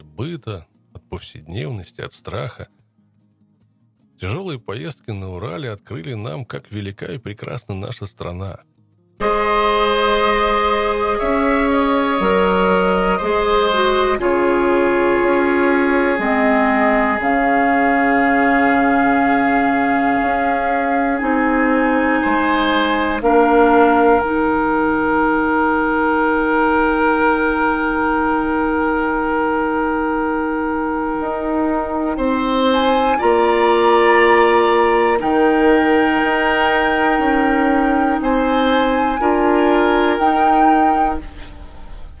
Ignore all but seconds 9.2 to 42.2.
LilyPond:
<<
  \new Staff \with { instrumentName = "flute" } { \time 4/4 \tempo 4 = 60 dis''2 e''8 dis''4.~ | dis''4 cis''2 dis''4 | f''1 | gis''2 f''4 g''4~ |
g''1~ | g''2.~ g''8 gis''8 | ais''2 g''2~ | g''4 gis''2 g''4 | }
  \new Staff \with { instrumentName = "oboe" } { \time 4/4 c''2 cis''2 | c''4 gis'2.~ | gis'1~ | gis'4 c''4 ais'2~ |
ais'1~ | ais'2. c''4 | d''2 ais'2~ | ais'4 c''4 ais'2 | }
  \new Staff \with { instrumentName = "clarinet" } { \time 4/4 gis'2. ais'4 | gis'8 fis'8 f'2 c'4 | cis'1 | dis'2 d'4 dis'4~ |
dis'1~ | dis'1 | f'2 dis'2~ | dis'2 f'4 dis'4 | }
  \new Staff \with { instrumentName = "bassoon" } { \time 4/4 gis2 cis'4 fis4 | gis4 cis4 cis'4 gis4 | cis2. cis'4 | c'4 gis4 ais4 dis4~ |
dis1~ | dis2 dis'4 c'4 | ais2 dis4 dis'4 | cis'4 c'4 d'4 dis'4 | }
>>